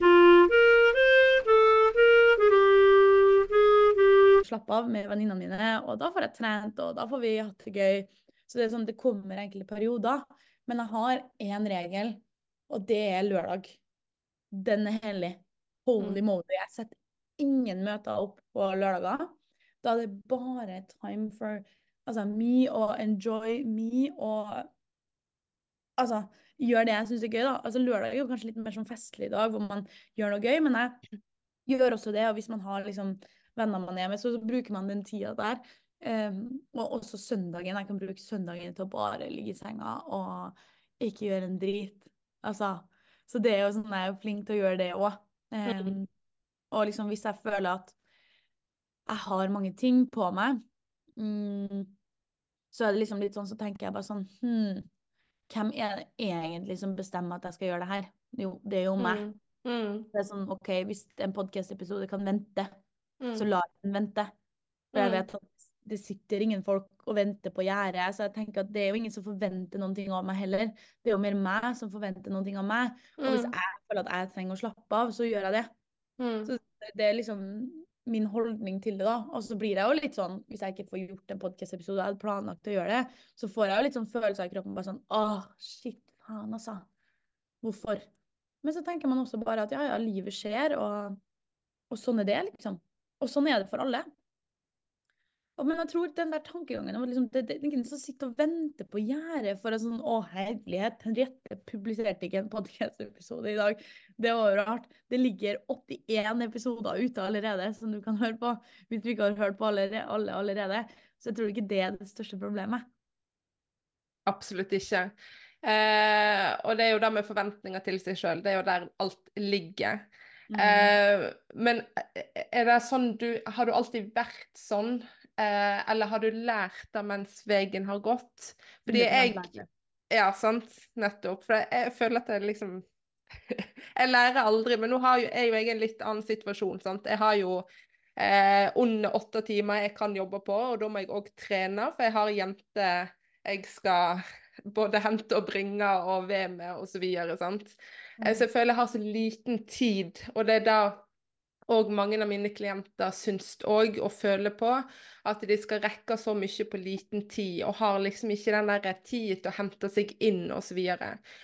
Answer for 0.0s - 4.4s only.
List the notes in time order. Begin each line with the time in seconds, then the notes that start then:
0.00 F4
0.48 A#4
0.94 C5
1.45 A4
1.94 A#4
2.38 G#4
2.50 G4
3.49 G#4
3.95 G4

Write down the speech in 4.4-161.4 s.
slappe av med venninnene mine, og da får jeg trent, og da får vi hatt det gøy. Så det er sånn, det kommer enkelte perioder. Men jeg har én regel, og det er lørdag. Den er hellig. Holy Mm. moly. Jeg setter ingen møter opp på lørdager. Da er det bare time for altså, me og enjoy me og altså, gjør det jeg syns er gøy, da. Altså, lørdag er jo kanskje litt mer sånn festlig dag, hvor man gjør noe gøy, men jeg gjør også det. Og hvis man har liksom venner man er med, så, så bruker man den tida der. Um, og også søndagen. Jeg kan bruke søndagen til å bare ligge i senga og ikke gjøre en drit. Altså, så det er jo sånn, jeg er flink til å gjøre det òg. Um, og liksom hvis jeg føler at jeg har mange ting på meg, mm, så er det liksom litt sånn, så tenker jeg bare sånn hm, hvem er det egentlig som bestemmer at jeg skal gjøre det her? Jo, det er jo meg. Mm. Mm. Det er sånn, ok, hvis en podcast-episode kan vente, Mm. så lar den vente. For jeg Mm. vet at det sitter ingen folk og venter på gjerdet, så jeg tenker at det er jo ingen som forventer noen ting av meg heller. Det er jo mer meg som forventer noen ting av meg. Og hvis Mm. jeg føler at jeg trenger å slappe av, så gjør jeg det. Mm. Så det er liksom min holdning til det, da. Og så blir jeg jo litt sånn, hvis jeg ikke får gjort en podcast-episode, jeg hadde planlagt å gjøre det, så får jeg jo litt sånn følelser i kroppen, bare sånn åh, shit, faen, altså. Hvorfor? Men så tenker man også bare at ja, ja, livet skjer, og, og sånn er det, liksom. Og sånn er det for alle. Men jeg tror den der tankegangen om liksom, det, det, det ingen som sitter og venter på gjerdet for en sånn Å, herlighet, Henriette publiserte ikke en podcast-episode i dag. Det var jo rart. Det ligger 81 episoder ute allerede som du kan høre på, hvis du ikke har hørt på alle, alle allerede. Så jeg tror ikke det er det største problemet. Absolutt ikke. Eh, og det er jo det med forventninger til seg sjøl. Det er jo der alt ligger. Mm. Eh, men er det sånn du Har du alltid vært sånn? Eh, eller har du lært det mens veien har gått? Fordi jeg. Ja, sant. Nettopp. For jeg føler at jeg liksom Jeg lærer aldri, men nå har jo, er jo jeg i en litt annen situasjon. sant? Jeg har jo eh, under åtte timer jeg kan jobbe på, og da må jeg òg trene, for jeg har jenter jeg skal både hente og bringe og være med og så videre, sant. Eh, Så jeg føler jeg har så liten tid, og det er da og mange av mine klienter syns òg og føler på at de skal rekke så mye på liten tid, og har liksom ikke den der tid til å hente seg inn osv. Og,